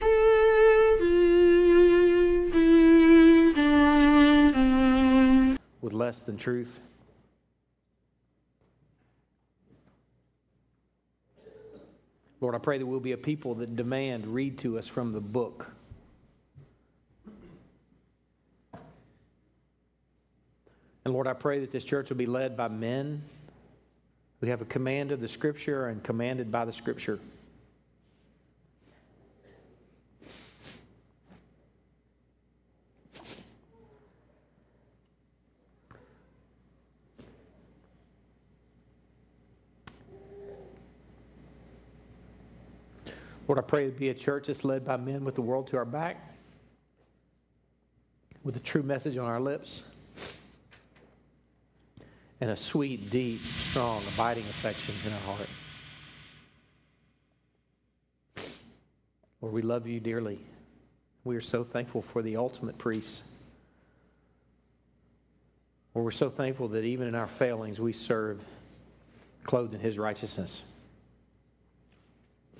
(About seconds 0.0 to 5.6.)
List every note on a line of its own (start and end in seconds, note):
0.01 1.00 A4
1.00 2.51 F4
2.53 3.54 E4
3.55 4.53 D4
4.53 5.53 C4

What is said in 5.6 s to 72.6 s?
with less than truth. Lord, I pray that we'll be a people that demand read to us from the book. And Lord, I pray that this church will be led by men who have a command of the Scripture and commanded by the Scripture. Lord, I pray to be a church that's led by men with the world to our back, with a true message on our lips, and a sweet, deep, strong, abiding affection in our heart. Lord, we love you dearly. We are so thankful for the ultimate priest. Lord, we're so thankful that even in our failings, we serve clothed in his righteousness.